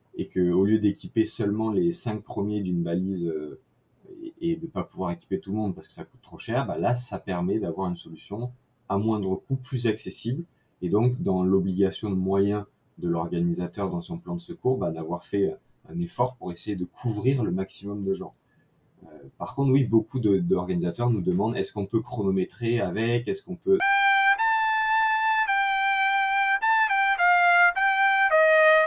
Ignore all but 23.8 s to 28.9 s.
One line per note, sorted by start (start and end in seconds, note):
23.80 24.36 G5
24.38 25.47 A5
25.47 26.59 G5
26.61 26.89 A5
26.89 27.17 G5
27.17 27.74 F5
27.75 28.30 G5
28.30 28.86 D#5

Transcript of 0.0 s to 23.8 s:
et que au lieu d'équiper seulement les cinq premiers d'une balise euh, et, de pas pouvoir équiper tout le monde parce que ça coûte trop cher, bah là ça permet d'avoir une solution à moindre coût, plus accessible et donc dans l'obligation de moyens de l'organisateur dans son plan de secours, bah, d'avoir fait un effort pour essayer de couvrir le maximum de gens. Euh, par contre, oui, beaucoup d'organisateurs nous demandent est-ce qu'on peut chronométrer avec, est-ce qu'on peut...